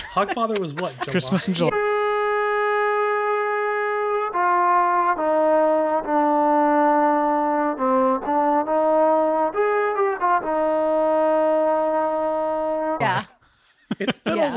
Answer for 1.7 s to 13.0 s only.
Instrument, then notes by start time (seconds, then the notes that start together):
trombone
1.70 G#4
4.33 F4
5.16 D#4
6.04 D4
7.77 C4
8.25 D4
8.65 D#4
9.53 G#4
9.95 G4
10.20 F4
10.42 D#4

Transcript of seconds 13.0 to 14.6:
Yeah. It's been yeah.